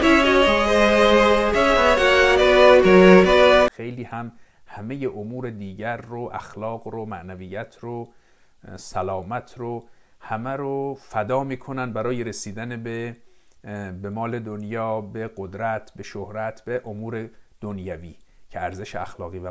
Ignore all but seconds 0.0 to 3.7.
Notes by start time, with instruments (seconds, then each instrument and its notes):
0.00 cello C#4, viola E4, violin C#5 E5
0.22 viola F#4, violin D#5
0.46 cello G#3, viola G#4
0.66 violin C5
1.53 cello C#4, violin C#5 E5
1.76 cello B3
1.96 cello A#3, viola F#4, violin F#5
2.36 cello B3, violin B4 D5
2.83 cello F#3, violin A#4 C#5
3.24 cello B3, violin B4 D5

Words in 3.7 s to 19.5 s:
خیلی هم همه امور دیگر رو اخلاق رو معنویت رو سلامت رو همه رو فدا می‌کنن برای رسیدن به به مال دنیا به قدرت به شهرت به امور دنیوی که ارزش اخلاقی و